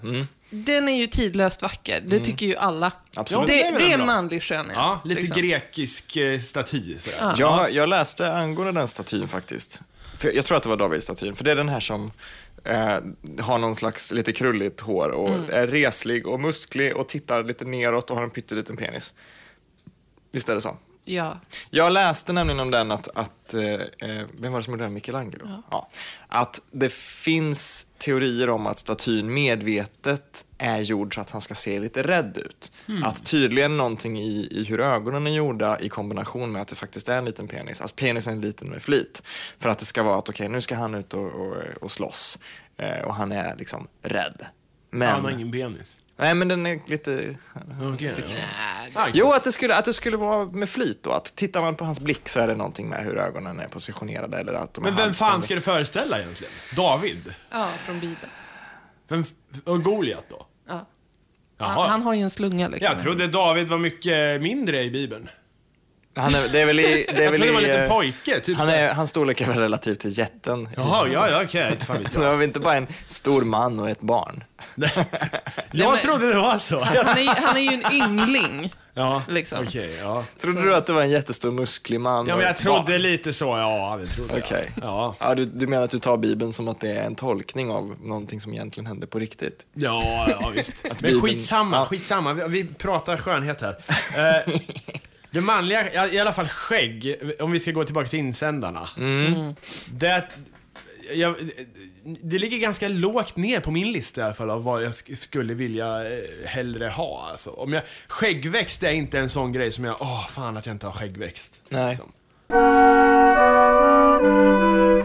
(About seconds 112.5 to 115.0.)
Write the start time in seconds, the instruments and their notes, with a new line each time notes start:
112.50 bassoon A#3, clarinet C#4, oboe F#4, flute F#5
113.34 clarinet B3, bassoon B3, flute D5
113.77 clarinet C#4
114.17 bassoon G3, clarinet D4, flute B4, oboe B4
114.57 clarinet E4